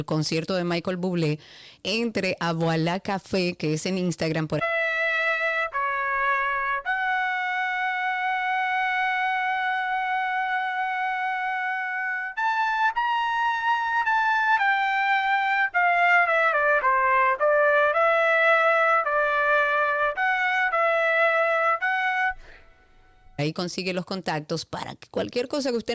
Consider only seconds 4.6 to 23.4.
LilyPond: \new Staff \with { instrumentName = "trumpet" } { \time 4/4 \tempo 4 = 108 e''2 cis''2 | fis''1~ | fis''1~ | fis''2 a''4 ais''4~ |
ais''4 a''4 g''2 | f''4 e''8 d''8 c''4 d''4 | e''2 d''2 | fis''4 e''2 fis''4 | }